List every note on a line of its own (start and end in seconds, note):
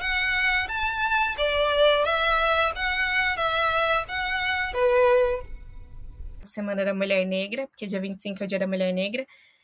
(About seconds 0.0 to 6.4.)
0.00 0.67 F#5
0.68 1.35 A5
1.37 2.04 D5
2.04 2.72 E5
2.75 3.36 F#5
3.36 4.04 E5
4.08 4.73 F#5
4.73 5.41 B4